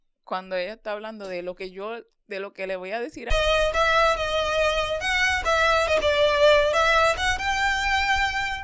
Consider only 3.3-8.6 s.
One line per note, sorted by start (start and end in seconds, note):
3.30 3.72 D#5
3.73 4.16 E5
4.16 5.00 D#5
5.00 5.43 F#5
5.44 5.87 E5
5.87 5.98 D#5
6.01 6.73 D5
6.73 7.16 E5
7.17 7.38 F#5
7.38 8.64 G5